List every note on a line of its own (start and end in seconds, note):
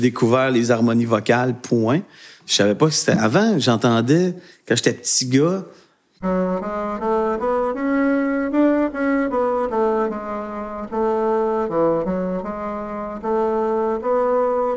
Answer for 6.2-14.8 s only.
6.22 6.60 F#3
6.60 6.99 G#3
6.99 7.38 A3
7.39 7.74 B3
7.74 8.51 C#4
8.51 8.90 D4
8.93 9.30 C#4
9.30 9.69 B3
9.70 10.09 A3
10.09 10.87 G#3
10.91 11.68 A3
11.68 12.04 E3
12.04 12.43 F#3
12.43 13.21 G#3
13.22 14.00 A3
14.01 14.77 B3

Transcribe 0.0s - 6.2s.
découvert les harmonies vocales, point. Je savais pas que c'était... Avant, j'entendais, quand j'étais petit gars,